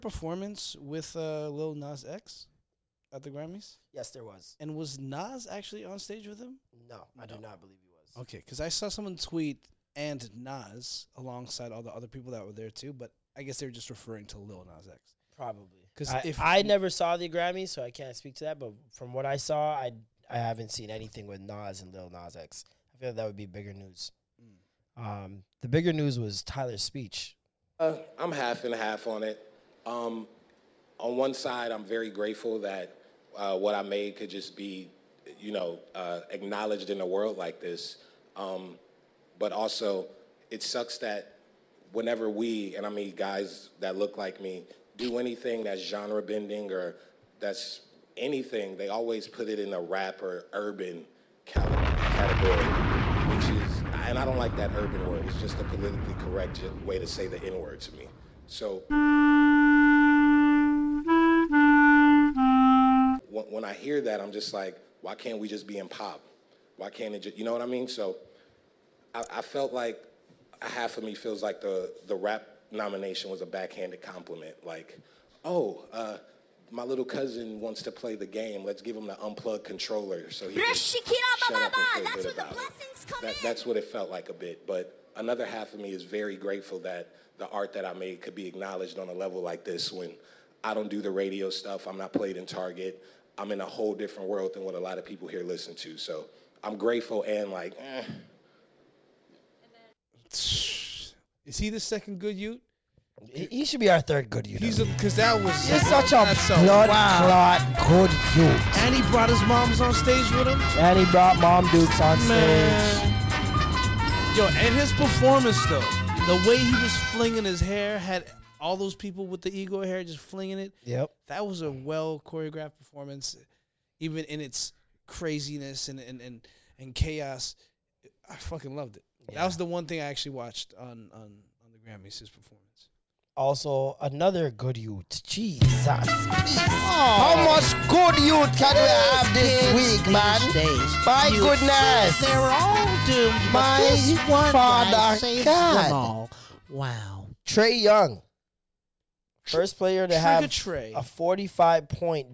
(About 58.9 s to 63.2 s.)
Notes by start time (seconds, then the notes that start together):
58.90 D4
61.04 E4
61.48 D4
62.32 C4